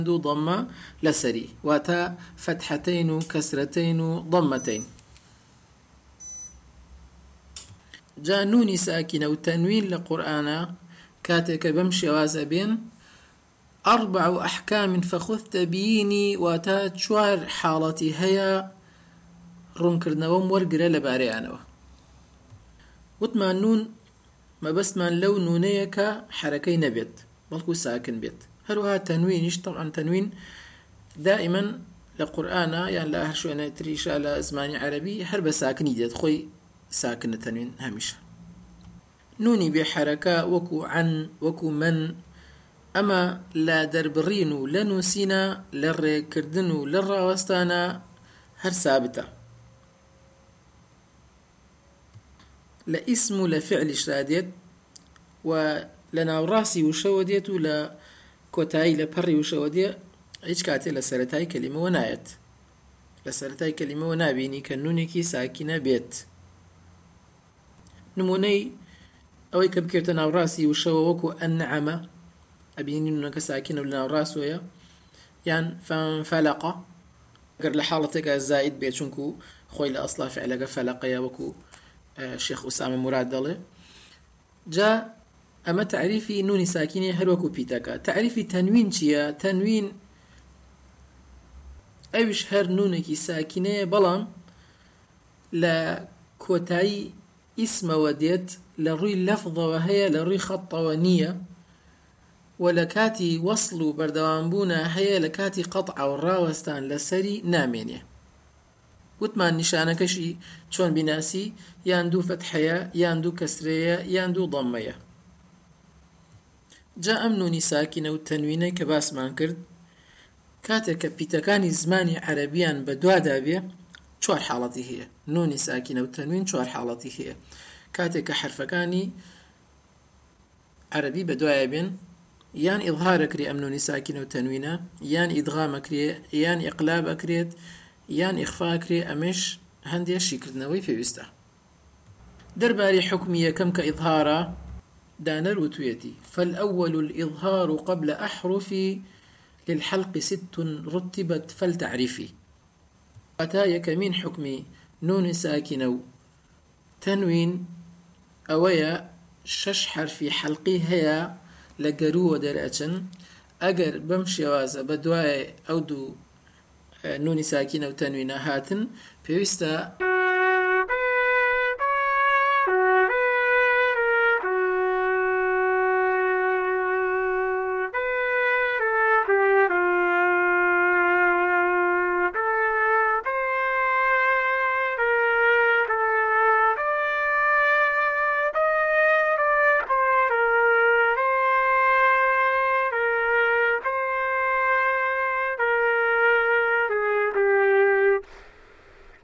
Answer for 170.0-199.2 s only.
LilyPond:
\new Staff \with { instrumentName = "trumpet" } { \time 4/4 \tempo 4 = 68 fis'4 b'4 cis''4 fis'8 b'8~ | b'8 ais'8 fis'2.~ | fis'4 b'4 a'8 g'8 f'4~ | f'2 a'4 c''4~ |
c''4 ais'4 a'4 d''4~ | d''4 dis''4 d''8 c''8 ais'4 | c''2 ais'4 c''4~ | c''4 ais'4. gis'8 g'4 | }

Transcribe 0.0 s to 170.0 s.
دوو ضەممە لەسەری واتە فتحەتەین و کەسرەتەین و ضەممەتەین جا نونی ساکینە و تەنوین لە قورآە کاتێکە بەم شێوازە بێن ئەربع و ئەحکامین فەخوتە بینی واتە چوار حاڵەتی هەیە ڕوونکردنەوەم وەرگرە لەبارەیانەوە وتمان نون مەبەستمان لەو نونەیەکە حرەکەی نەبێت بەڵکو ساکن بێت. هەروها تەنوینیش طبعا تەنوین دائما لە قورآە یان لە هەر شوێنە تریشە لە زمانی عەربی هەر بە ساکنی دێت. خۆی ساكنة تنوين هەمیشە. نونی بێ حرەکە وەکو عن وەکو من ئەمە لە دەربڕین و لە نووسینە لە ڕێکردن و لە ڕاوەستانە هەر سابتە. لە ئیسم و لە فعلیشرا دێت و لە ناوڕاستی وشەوە دێت و لە کۆتایی لە پەڕی وشەوە دێ هیچ کاتێ لە سەتای کەلیمەوە نایەت. لە سەتای کەلیمەوە نبینی کە نونێکی ساکینە بێت. نمونەی ئەوەی کە بکرێتە ناوڕاستی وشەوە وەکو ئەنعەمە ئەبینی نونەکە ساکینە لە ناوڕاستۆیە یان فەلقە گەر لە حاڵەتێکە زاید بێت چونکو خۆی لە ئەسلا فعلەکە فەلقەیە وەکو شێخ ئوسامە مراد دەڵێ جا ئەمە تعریفی نونی ساکینی هەروەکو پیتەکە تعریفی تەنوین چییە تەنوین ئەوش هەر نونێکی ساکینەیە بەڵام لە کۆتایی ئیسمەوە دێت لە ڕووی لەفظەوە هەیە لە ڕووی خەتەوە نییە و لە کاتی وەصل و بەردەوامبوونە هەیە لە کاتی قەت ئاوڕاوەستان لەسەری نامێنێ. وتمان نیشانەکەشی چۆن بیناسی یان دوو فتحەیە یان دوو کەسرەیە یان دوو ضەممەیە جا ئەم نونی ساکینە و تەنوینەی کە باسمان کرد کاتێک کە پیتەکانی زمانی عەربیان بە دوادابێ چوار حاڵەتی هەیە. نونی ساکینە و تەنوین چوار حاڵەتی هەیە. کاتێک کە حرفەکانی عربی بە دوایە بێن یان ئیظهارەکری ئەم نونی ساکینە و تەنوینە یان ئیدغامەکرێ یان ئیقلاب ئەکرێت یان ئیخفاکرێ ئەمش هەندێک شیکردنەوەی پێویستە. دەرباری حکمی یەکەم کە ئیظهارە دانر وتويتي فالأول الإظهار قبل أحرف للحلق ست رتبت فلتعرفي ئەتا یەکەمین حکمی نونی ساکینە و تەنوین ئەوەیە شەش حرفی حەلقی هەیە لە گەرووە دەرەچن. ئەگەر بەم شێوازە بە دوایە ئەو دوو نونی ساکینە و تەنوینە هاتن پێویستە